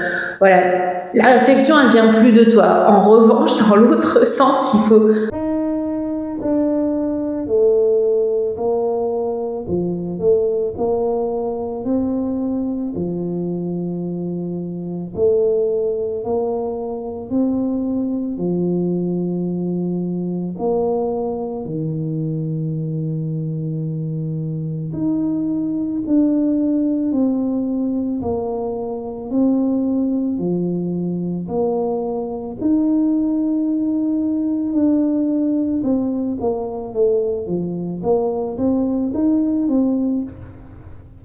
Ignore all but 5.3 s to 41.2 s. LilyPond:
\new Staff \with { instrumentName = "tuba" } { \time 4/4 \tempo 4 = 55 dis'4 d'4 a4 ais4 | f8 a8 ais4 c'4 f4~ | f4 a4 ais4 c'4 | f2 ais4 dis4~ |
dis2 dis'4 d'4 | c'4 ais4 c'4 f4 | ais4 dis'2 d'4 | c'8 ais8 a8 f8 ais8 c'8 dis'8 c'8 | }